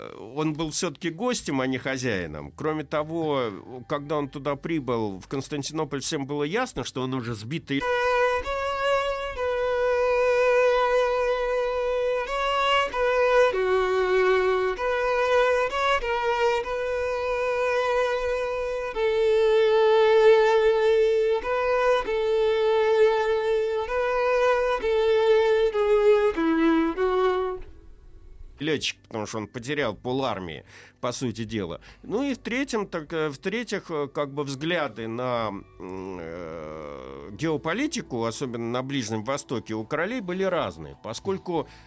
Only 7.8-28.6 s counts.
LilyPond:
\new Staff \with { instrumentName = "violin" } { \time 4/4 \tempo 4 = 97 b'4 cis''4. b'4.~ | b'2.~ b'16 cis''8.~ | cis''16 b'4 fis'2 b'8.~ | b'8. cis''8 ais'4 b'4.~ b'16~ |
b'2 a'2~ | a'2 b'4 a'4~ | a'2 b'4. a'8~ | a'4 gis'4 e'4 fis'4 | }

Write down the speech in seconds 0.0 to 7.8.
он был все-таки гостем, а не хозяином. Кроме того, когда он туда прибыл, в Константинополь всем было ясно, что он уже сбитый